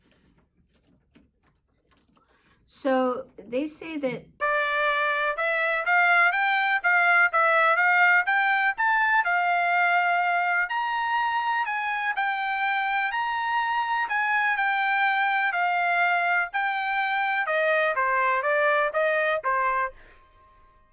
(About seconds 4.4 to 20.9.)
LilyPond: \new Staff \with { instrumentName = "trumpet" } { \time 4/4 \tempo 4 = 124 d''2 e''4 f''4 | g''4 f''4 e''4 f''4 | g''4 a''4 f''2~ | f''4 ais''2 gis''4 |
g''2 ais''2 | gis''4 g''2 f''4~ | f''4 g''2 dis''4 | c''4 d''4 dis''4 c''4 | }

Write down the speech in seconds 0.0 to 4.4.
So they say that